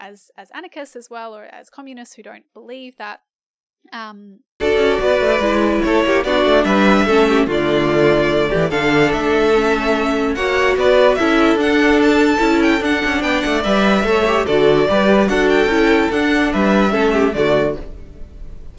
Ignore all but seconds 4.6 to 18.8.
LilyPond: <<
  \new Staff \with { instrumentName = "violin" } { \time 4/4 \tempo 4 = 146 d''2. cis''4 | d''4 e''2 d''4~ | d''2 f''4 e''4~ | e''2 fis''4 d''4 |
e''4 fis''4 a''4. g''8 | fis''4 g''8 fis''8 e''2 | d''2 fis''8 g''4. | fis''4 e''2 d''4 | }
  \new Staff \with { instrumentName = "violin" } { \time 4/4 a'4 b'2 a'8 g'8 | fis'4 b'4 a'8 g'8 f'4~ | f'4. g'8 a'2~ | a'2 cis''4 b'4 |
a'1~ | a'4 d''2 cis''4 | a'4 b'4 a'2~ | a'4 b'4 a'8 g'8 fis'4 | }
  \new Staff \with { instrumentName = "viola" } { \time 4/4 fis'2 e'2 | d'2 cis'4 a4~ | a2 d'2 | cis'2 fis'2 |
e'4 d'2 e'4 | d'2 b'4 a'8 g'8 | fis'4 g'4 fis'4 e'4 | d'2 cis'4 a4 | }
  \new Staff \with { instrumentName = "cello" } { \time 4/4 d'8 cis'8 b8 a8 gis4 a8 ais8 | b8 a8 g4 a4 d4~ | d4. e8 d4 a4~ | a2 ais4 b4 |
cis'4 d'2 cis'4 | d'8 cis'8 b8 a8 g4 a4 | d4 g4 d'4 cis'4 | d'4 g4 a4 d4 | }
>>